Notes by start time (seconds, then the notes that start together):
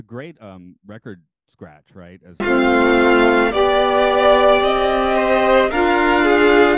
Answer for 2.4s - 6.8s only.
2.40 A3 C4 F4 F5
3.51 B3 G4 D5
4.61 C4 D#5
5.15 C5
5.70 D4 F4 A#4 F5
6.24 G#4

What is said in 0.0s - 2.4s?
a great um, record scratch, right? As